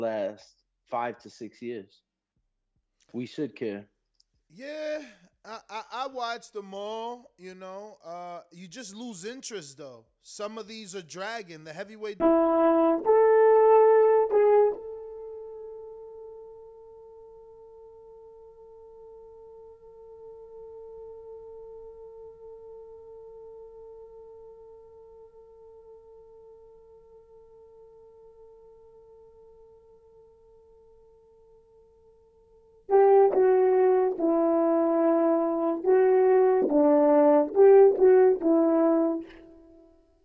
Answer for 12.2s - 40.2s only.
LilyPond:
\new Staff \with { instrumentName = "horn" } { \time 4/4 \tempo 4 = 71 e'4 a'4. gis'8 a'4~ | a'1~ | a'1~ | a'1~ |
a'1~ | a'1~ | a'8 g'8 fis'4 e'2 | fis'4 d'4 g'8 fis'8 e'4 | }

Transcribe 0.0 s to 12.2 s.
last five to six years. We should care. Yeah, I, I I watched them all. You know, uh, you just lose interest though. Some of these are dragging. The heavyweight